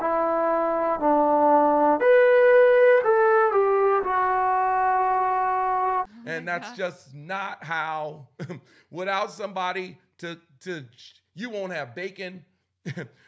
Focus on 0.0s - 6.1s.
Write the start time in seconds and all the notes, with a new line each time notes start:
0.00 E4
0.99 D4
2.00 B4
3.04 A4
3.51 G4
4.03 F#4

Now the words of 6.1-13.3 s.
and that's gosh. just not how, without somebody to, to, you won't have bacon.